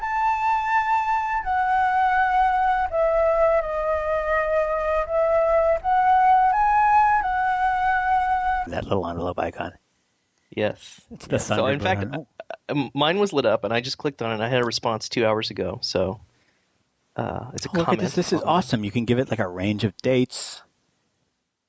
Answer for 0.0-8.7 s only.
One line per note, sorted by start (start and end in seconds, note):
0.00 1.43 A5
1.43 2.88 F#5
2.90 3.61 E5
3.61 5.06 D#5
5.06 5.78 E5
5.81 6.52 F#5
6.52 7.21 G#5
7.21 8.66 F#5